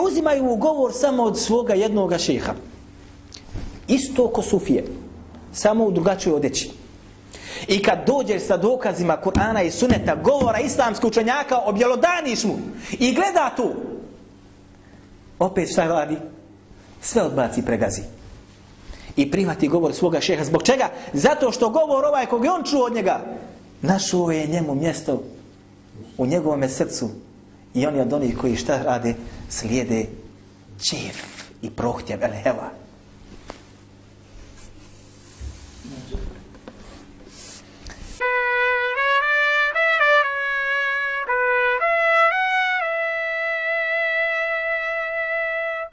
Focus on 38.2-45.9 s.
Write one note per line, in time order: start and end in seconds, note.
38.20 38.95 B4
38.95 39.21 C#5
39.21 39.72 D5
39.74 39.99 E5
39.99 40.23 D5
40.23 41.25 C#5
41.27 41.79 B4
41.80 42.31 E5
42.31 42.80 F#5
42.80 45.88 E5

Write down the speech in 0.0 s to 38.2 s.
uzimaju ugovor govor samo od svoga jednoga šeha. Isto ko sufije, samo u drugačoj odeći. I kad dođeš sa dokazima Kur'ana i suneta, govora islamskog učenjaka, objelodaniš mu i gleda tu, opet šta radi? Sve odbaci i pregazi. I prihvati govor svoga šeha. Zbog čega? Zato što govor ovaj kog je on čuo od njega, našao je njemu mjesto u njegovom srcu. I on je od onih koji šta rade? Slijede čef i prohtjev, el heva.